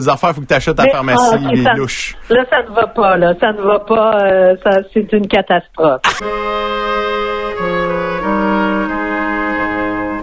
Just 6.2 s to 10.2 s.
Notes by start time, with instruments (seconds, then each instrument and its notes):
6.20 bassoon G#3, clarinet G#4, oboe C5, flute D#5
7.55 bassoon F3, oboe C#5, flute C#5
7.88 oboe B4
8.20 bassoon G3, clarinet D#4, oboe A#4
8.87 bassoon G#3, oboe G#4, flute C5
9.56 bassoon G#2